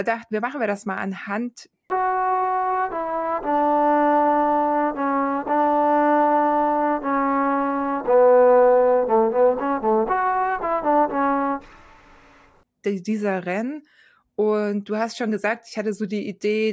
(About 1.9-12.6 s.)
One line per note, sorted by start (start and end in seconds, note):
1.90 2.91 F#4
2.91 3.42 E4
3.42 4.94 D4
4.94 5.45 C#4
5.48 7.01 D4
7.01 8.04 C#4
8.06 9.07 B3
9.07 9.31 A3
9.31 9.56 B3
9.59 9.81 C#4
9.81 10.06 A3
10.08 10.59 F#4
10.62 10.83 E4
10.83 11.09 D4
11.09 11.60 C#4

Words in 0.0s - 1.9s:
dachten wir, machen wir das mal anhand